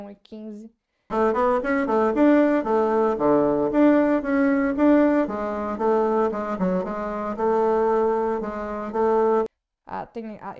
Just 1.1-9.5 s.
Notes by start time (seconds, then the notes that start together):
1.10 A3
1.33 B3
1.63 C#4
1.86 A3
2.15 D4
2.64 A3
3.18 D3
3.71 D4
4.22 C#4
4.76 D4
5.27 G#3
5.78 A3
6.31 G#3
6.59 F#3
6.84 G#3
7.36 A3
8.40 G#3
8.92 A3